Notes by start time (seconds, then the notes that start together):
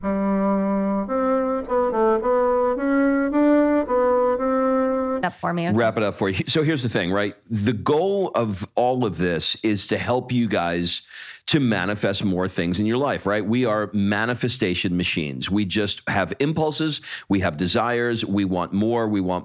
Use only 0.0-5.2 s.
0.02 G3
1.07 C4
1.67 B3
1.91 A3
2.21 B3
2.76 C#4
3.31 D4
3.87 B3
4.37 C4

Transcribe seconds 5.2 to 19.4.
up for me. okay? Wrap it up for you. So here's the thing, right? The goal of all of this is to help you guys to manifest more things in your life, right? We are manifestation machines. We just have impulses, we have desires, we want more, we want